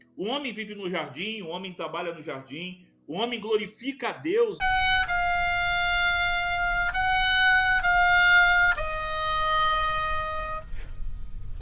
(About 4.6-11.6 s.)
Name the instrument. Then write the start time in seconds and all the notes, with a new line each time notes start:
oboe
4.60 F#5
5.07 F5
6.93 F#5
7.82 F5
8.76 D#5